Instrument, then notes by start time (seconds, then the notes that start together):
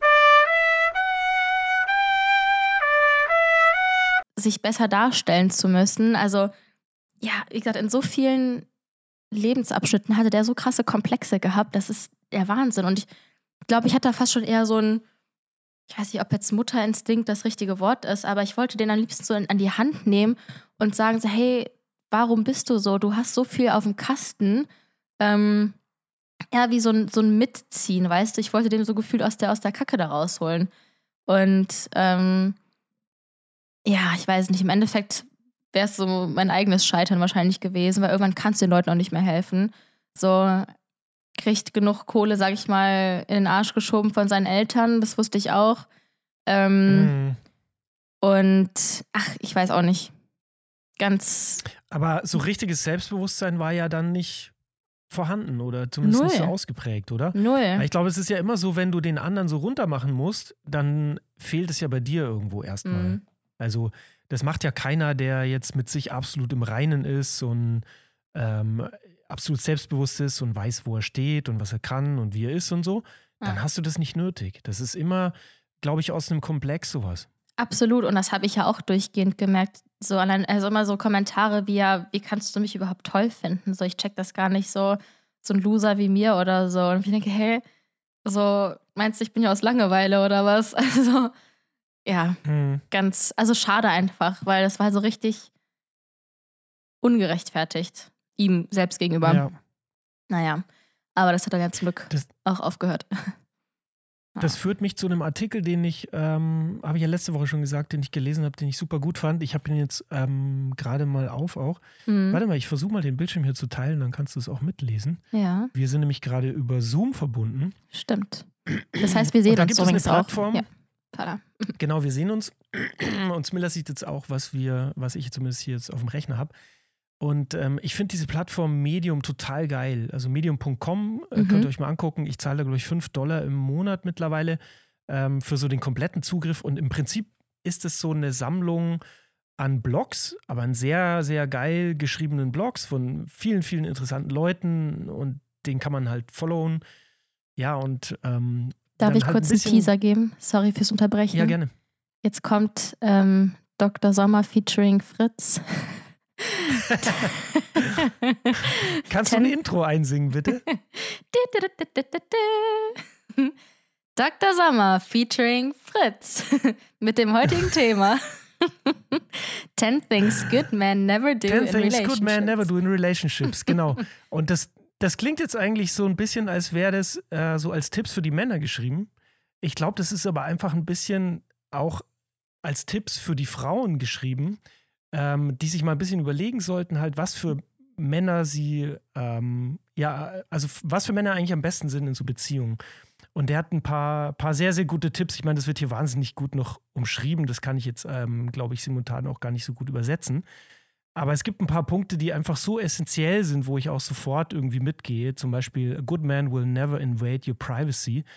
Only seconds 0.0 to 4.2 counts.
trumpet
0.01 D5
0.46 E5
0.94 F#5
1.87 G5
2.80 D5
3.28 E5
3.73 F#5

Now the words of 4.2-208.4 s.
sich besser darstellen zu müssen. Also, ja, wie gesagt, in so vielen Lebensabschnitten hatte der so krasse Komplexe gehabt, das ist der Wahnsinn. Und ich glaube, ich hatte da fast schon eher so ein, ich weiß nicht, ob jetzt Mutterinstinkt das richtige Wort ist, aber ich wollte den am liebsten so an die Hand nehmen und sagen so, hey, warum bist du so? Du hast so viel auf dem Kasten. Ähm, ja, wie so ein, so ein Mitziehen, weißt du? Ich wollte dem so gefühlt aus der, aus der Kacke da rausholen. Und ähm, ja, ich weiß nicht, im Endeffekt wäre es so mein eigenes Scheitern wahrscheinlich gewesen, weil irgendwann kannst du den Leuten auch nicht mehr helfen. So kriegt genug Kohle, sag ich mal, in den Arsch geschoben von seinen Eltern, das wusste ich auch. Ähm, Mhm. Und ach, ich weiß auch nicht. Ganz Aber so richtiges Selbstbewusstsein war ja dann nicht vorhanden oder zumindest nicht so Null. ausgeprägt, oder? null. Weil Ich glaube, es ist ja immer so, wenn du den anderen so runter machen musst, dann fehlt es ja bei dir irgendwo erstmal. Mhm. Also, das macht ja keiner, der jetzt mit sich absolut im Reinen ist und ähm, absolut selbstbewusst ist und weiß, wo er steht und was er kann und wie er ist und so. Dann Ja. hast du das nicht nötig. Das ist immer, glaube ich, aus einem Komplex sowas. Absolut, und das habe ich ja auch durchgehend gemerkt. So allein, also immer so Kommentare wie ja, wie kannst du mich überhaupt toll finden? So, ich check das gar nicht so, so ein Loser wie mir oder so. Und ich denke, hey, so, meinst du, ich bin ja aus Langeweile oder was? Also, ja, Hm. ganz, also schade einfach, weil das war so richtig ungerechtfertigt ihm selbst gegenüber. Ja. Naja, aber das hat dann ja zum Glück Das- auch aufgehört. Das führt mich zu einem Artikel, den ich, ähm, habe ich ja letzte Woche schon gesagt, den ich gelesen habe, den ich super gut fand. Ich habe ihn jetzt ähm, gerade mal auf auch. Mhm. Warte mal, ich versuche mal den Bildschirm hier zu teilen, dann kannst du es auch mitlesen. Ja, Wir sind nämlich gerade über Zoom verbunden. stimmt. Das heißt, wir sehen da uns gibt es eine übrigens auch. Plattform. Ja. Genau, wir sehen uns. Und Smiller sieht jetzt auch, was wir, was ich zumindest hier jetzt auf dem Rechner habe. Und ähm, ich finde diese Plattform Medium total geil. Also medium.com äh, Mhm. könnt ihr euch mal angucken. Ich zahle da, glaube ich, 5 Dollar im Monat mittlerweile ähm, für so den kompletten Zugriff. Und im Prinzip ist es so eine Sammlung an Blogs, aber an sehr, sehr geil geschriebenen Blogs von vielen, vielen interessanten Leuten und den kann man halt followen. Ja, und ähm, Darf ich halt kurz ein einen Teaser geben? Sorry fürs Unterbrechen. Ja, gerne. Jetzt kommt ähm, Dr. Sommer featuring Fritz. Kannst du ein Intro einsingen, bitte? Dr. Sommer featuring Fritz mit dem heutigen Thema 10 Things Good Men Never Do Ten in things Relationships. good man never do in relationships, genau. Und das, das klingt jetzt eigentlich so ein bisschen, als wäre das äh, so als Tipps für die Männer geschrieben. Ich glaube, das ist aber einfach ein bisschen auch als Tipps für die Frauen geschrieben, ähm, die sich mal ein bisschen überlegen sollten, halt, was für Männer sie, ähm, ja, also was für Männer eigentlich am besten sind in so Beziehungen. Und der hat ein paar, paar sehr, sehr gute Tipps. Ich meine, das wird hier wahnsinnig gut noch umschrieben. Das kann ich jetzt, ähm, glaube ich, simultan auch gar nicht so gut übersetzen. Aber es gibt ein paar Punkte, die einfach so essentiell sind, wo ich auch sofort irgendwie mitgehe. Zum Beispiel, a good man will never invade your privacy.